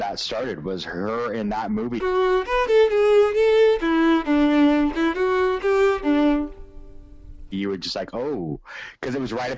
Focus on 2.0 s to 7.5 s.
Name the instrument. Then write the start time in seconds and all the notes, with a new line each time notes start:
violin
2.00 F#4
2.46 B4
2.67 A4
2.90 G#4
3.34 A4
3.81 E4
4.25 D4
4.94 E4
5.15 F#4
5.62 G4
6.02 D4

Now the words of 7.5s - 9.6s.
You were just like, oh, because it was right at